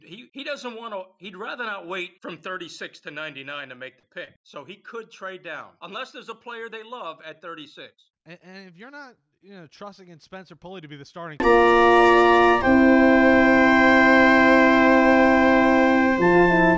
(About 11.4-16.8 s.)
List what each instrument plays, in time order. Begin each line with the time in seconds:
11.40 tuba A#3, horn F4, viola D5, clarinet A#5
12.59 tuba C4, horn E4, viola C5, clarinet G5
16.18 tuba F3, horn F4, clarinet A5
16.48 horn E4